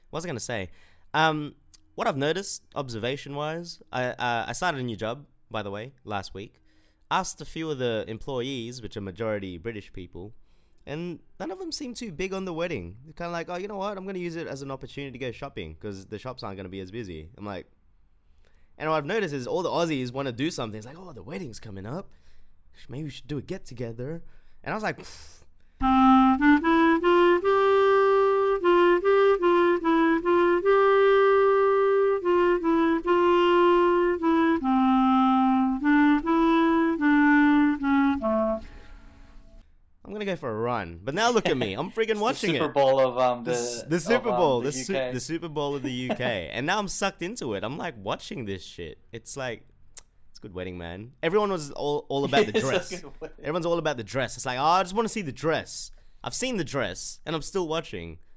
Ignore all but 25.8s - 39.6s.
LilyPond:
\new Staff \with { instrumentName = "clarinet" } { \time 4/4 \tempo 4 = 150 c'4. d'8 e'4 f'4 | g'2. f'4 | g'4 f'4 e'4 f'4 | g'1 |
f'4 e'4 f'2~ | f'4 e'4 c'2~ | c'4 d'4 e'2 | d'2 cis'4 a4 | }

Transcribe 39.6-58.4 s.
I'm to go for a run. But now look at me. I'm freaking watching the Super it. Bowl of um the The, the of, Super um, Bowl, the, the, Su- the Super Bowl of the UK, and now I'm sucked into it. I'm like watching this shit. It's like, it's a good wedding, man. Everyone was all, all about the dress. Everyone's all about the dress. It's like, oh, I just want to see the dress. I've seen the dress, and I'm still watching.